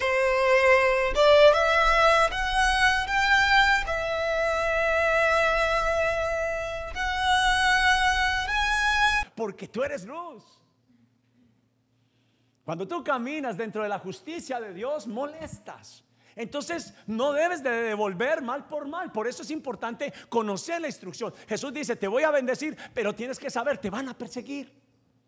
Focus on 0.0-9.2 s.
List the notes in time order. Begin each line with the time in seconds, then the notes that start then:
0.00 C5
1.15 D5
1.53 E5
2.31 F#5
3.07 G5
3.86 E5
6.94 F#5
8.47 G#5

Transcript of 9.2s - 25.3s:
Porque tú eres luz. Cuando tú caminas dentro de la justicia de Dios, molestas. Entonces no debes de devolver mal por mal. Por eso es importante conocer la instrucción. Jesús dice, te voy a bendecir, pero tienes que saber, te van a perseguir.